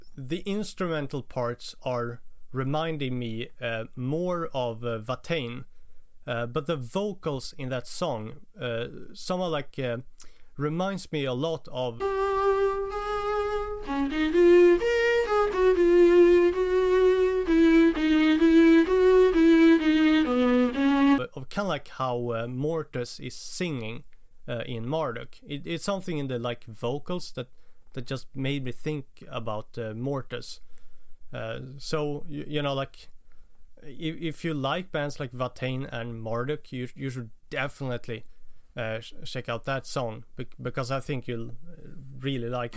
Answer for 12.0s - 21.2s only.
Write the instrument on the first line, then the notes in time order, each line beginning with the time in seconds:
viola
12.00 G4
12.90 G#4
13.86 C#4
14.11 D#4
14.33 F4
14.80 A#4
15.26 G#4
15.53 F#4
15.75 F4
16.52 F#4
17.47 E4
17.95 D#4
18.38 E4
18.86 F#4
19.33 E4
19.79 D#4
20.24 B3
20.74 C#4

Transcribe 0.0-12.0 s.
the instrumental parts are reminding me uh, more of uh, Watain. Uh, but the vocals in that song, uh, somehow like uh, reminds me a lot of